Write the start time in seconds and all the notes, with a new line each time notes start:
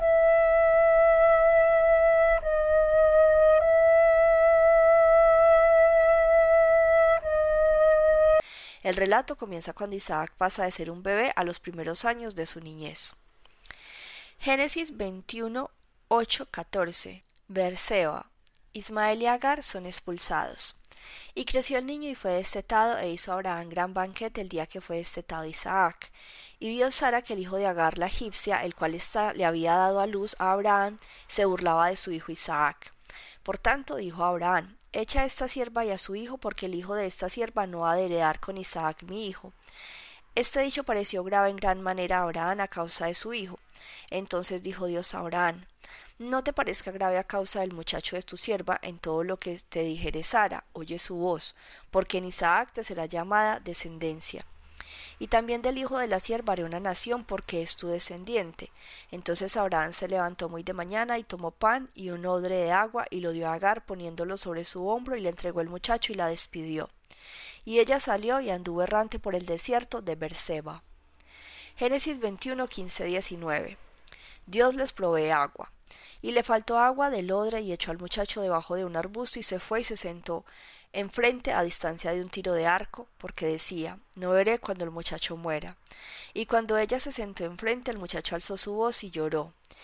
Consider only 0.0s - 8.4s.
0.00 E5
2.42 D#5
3.59 E5
7.22 D#5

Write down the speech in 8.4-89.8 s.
El relato comienza cuando Isaac pasa de ser un bebé a los primeros años de su niñez. Génesis 21, 8, 14. Berseba. Ismael y Agar son expulsados. Y creció el niño y fue destetado, e hizo Abraham gran banquete el día que fue destetado Isaac. Y vio Sara que el hijo de Agar la egipcia, el cual le había dado a luz a Abraham, se burlaba de su hijo Isaac. Por tanto dijo Abraham, Echa a esta sierva y a su hijo, porque el hijo de esta sierva no ha de heredar con Isaac mi hijo. Este dicho pareció grave en gran manera a Abraham a causa de su hijo. Entonces dijo Dios a Abraham, no te parezca grave a causa del muchacho de tu sierva en todo lo que te dijere Sara, oye su voz, porque en Isaac te será llamada descendencia. Y también del hijo de la sierva haré una nación, porque es tu descendiente. Entonces Abraham se levantó muy de mañana y tomó pan y un odre de agua y lo dio a Agar poniéndolo sobre su hombro y le entregó el muchacho y la despidió. Y ella salió y anduvo errante por el desierto de Berseba. Génesis 21, 15, 19. Dios les provee agua. Y le faltó agua del odre y echó al muchacho debajo de un arbusto y se fue y se sentó enfrente a distancia de un tiro de arco, porque decía, no veré cuando el muchacho muera. Y cuando ella se sentó enfrente, el muchacho alzó su voz y lloró.